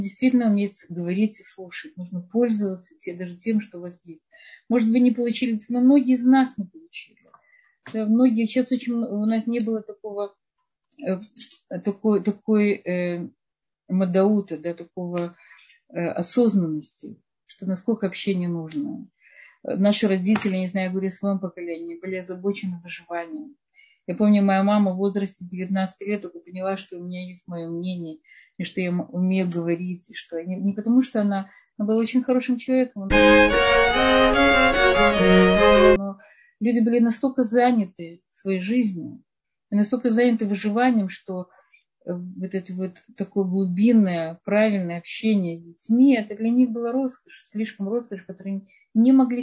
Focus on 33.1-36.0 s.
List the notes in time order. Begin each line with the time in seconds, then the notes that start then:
33.10 G#3 D#4 C5 G#5
33.47 A#4 C#5 F#5
33.55 A#3
33.90 C4 G#4 D#5
34.32 C#4 C#5 F5
34.53 C4
34.73 A#3 F#5
34.79 F#4
34.94 G#3 G#4 F5
35.12 D#5
35.18 F#3 A#4
35.54 G#3 G#4 C5
35.76 F#4